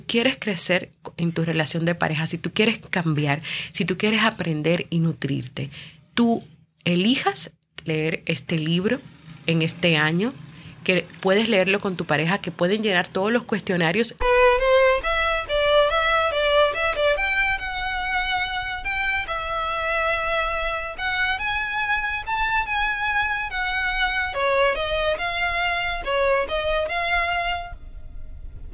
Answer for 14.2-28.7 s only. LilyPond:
\new Staff \with { instrumentName = "violin" } { \time 4/4 \tempo 4 = 142 b'4 c''4 e''4 d''4 | e''4 d''4 e''8 d''8 g''4 | fis''2. g''4 | e''1 |
fis''4 gis''2 a''4 | gis''2 fis''2 | cis''4 dis''4 f''2 | cis''4 dis''4 f''2 | }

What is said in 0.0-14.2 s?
quieres crecer en tu relación de pareja, si tú quieres cambiar, si tú quieres aprender y nutrirte, tú elijas leer este libro en este año, que puedes leerlo con tu pareja, que pueden llenar todos los cuestionarios,